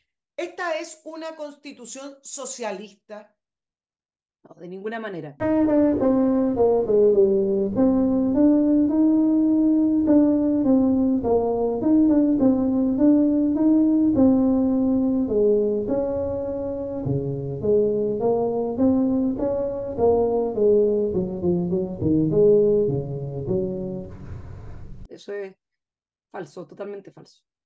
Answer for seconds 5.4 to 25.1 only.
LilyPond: \new Staff \with { instrumentName = "tuba" } { \time 4/4 \tempo 4 = 103 dis'8 d'8 c'4 ais8 gis8 g4 | c'4 d'4 dis'2 | d'4 c'4 ais4 dis'8 d'8 | c'4 d'4 dis'4 c'4~ |
c'4 gis4 cis'2 | cis4 gis4 ais4 c'4 | cis'4 ais4 gis4 fis8 f8 | fis8 dis8 gis4 cis4 fis4 | }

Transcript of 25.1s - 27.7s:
Eso es falso, totalmente falso.